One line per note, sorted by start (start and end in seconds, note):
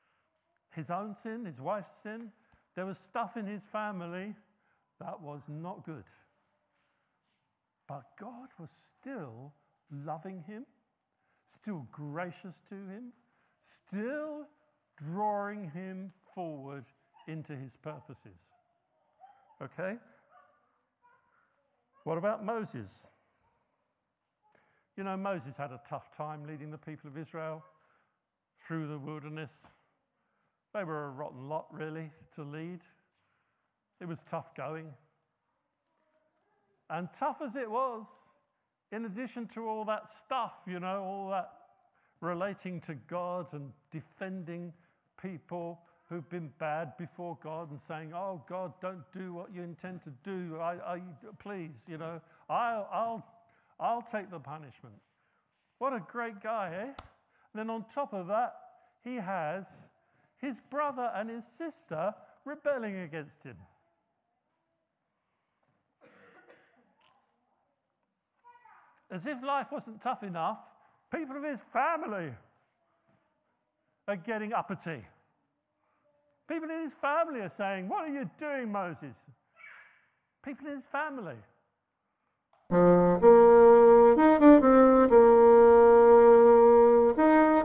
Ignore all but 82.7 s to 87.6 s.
82.70 83.18 F3
83.21 84.16 A#3
84.16 84.39 D#4
84.39 84.61 D4
84.61 85.09 C4
85.09 87.13 A#3
87.17 87.64 D#4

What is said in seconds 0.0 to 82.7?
His own sin, his wife's sin, there was stuff in his family that was not good. But God was still loving him, still gracious to him, still drawing him forward into his purposes. Okay? What about Moses? You know, Moses had a tough time leading the people of Israel through the wilderness. They were a rotten lot, really, to lead. It was tough going. And tough as it was, in addition to all that stuff, you know, all that relating to God and defending people who've been bad before God and saying, Oh, God, don't do what you intend to do. I, I, please, you know, I'll, I'll I'll take the punishment. What a great guy, eh? And then on top of that, he has his brother and his sister rebelling against him. As if life wasn't tough enough, people of his family are getting uppity. People in his family are saying, What are you doing, Moses? People in his family